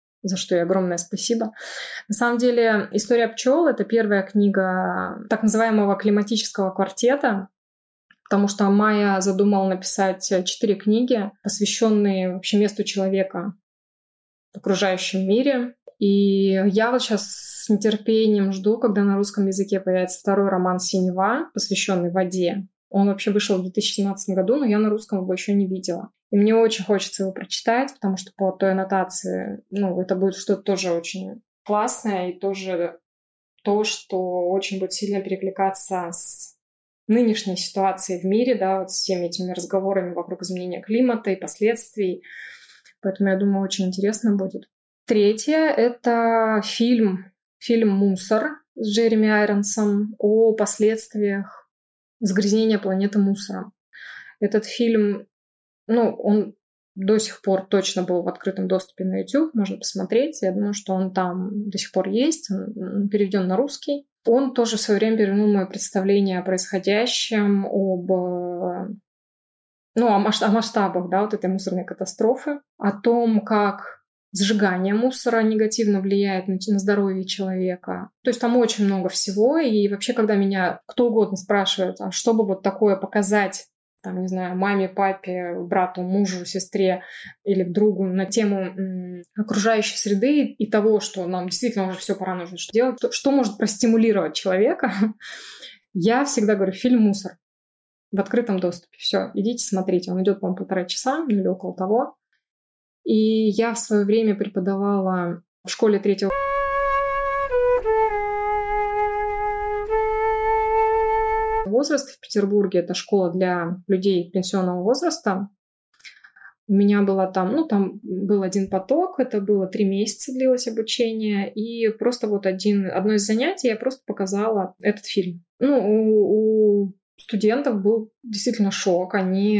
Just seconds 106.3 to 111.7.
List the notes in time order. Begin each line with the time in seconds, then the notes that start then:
106.30 C#5
107.49 B4
107.84 A4
108.09 G#4
109.88 A4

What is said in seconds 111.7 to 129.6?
возраста в Петербурге. Это школа для людей пенсионного возраста. У меня была там, ну, там был один поток, это было три месяца длилось обучение, и просто вот один, одно из занятий я просто показала этот фильм. Ну, у, у студентов был действительно шок. Они,